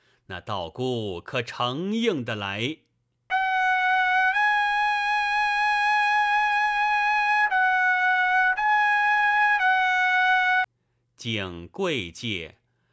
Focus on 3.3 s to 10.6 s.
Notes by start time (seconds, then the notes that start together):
3.30 F#5
4.33 G#5
7.50 F#5
8.56 G#5
9.59 F#5